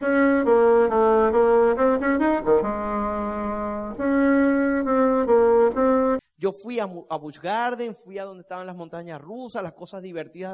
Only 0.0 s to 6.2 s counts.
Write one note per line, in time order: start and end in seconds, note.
0.01 0.45 C#4
0.45 0.89 A#3
0.89 1.31 A3
1.31 1.75 A#3
1.76 1.98 C4
2.00 2.19 C#4
2.19 2.41 D#4
2.45 2.62 D#3
2.62 3.94 G#3
3.98 4.84 C#4
4.84 5.26 C4
5.26 5.70 A#3
5.75 6.19 C4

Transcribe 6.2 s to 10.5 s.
Yo fui a, a Garden, fui a donde estaban las montañas rusas, las cosas divertidas